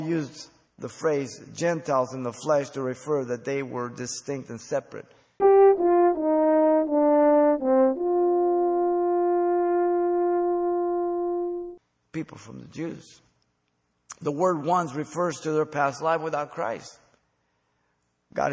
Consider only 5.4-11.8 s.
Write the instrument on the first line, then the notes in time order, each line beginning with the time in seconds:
horn
5.40 G4
5.78 F4
6.15 D#4
6.86 D4
7.60 C4
7.95 F4